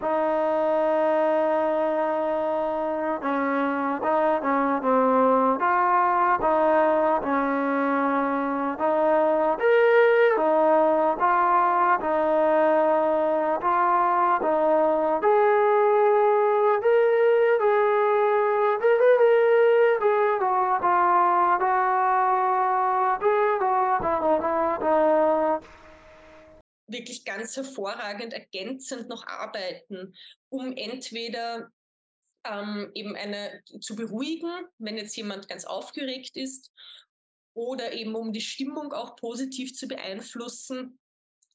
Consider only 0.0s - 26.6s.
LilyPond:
\new Staff \with { instrumentName = "trombone" } { \time 4/4 \tempo 4 = 75 dis'1 | cis'4 dis'8 cis'8 c'4 f'4 | dis'4 cis'2 dis'4 | ais'4 dis'4 f'4 dis'4~ |
dis'4 f'4 dis'4 gis'4~ | gis'4 ais'4 gis'4. ais'16 b'16 | ais'4 gis'8 fis'8 f'4 fis'4~ | fis'4 gis'8 fis'8 e'16 dis'16 e'8 dis'4 | }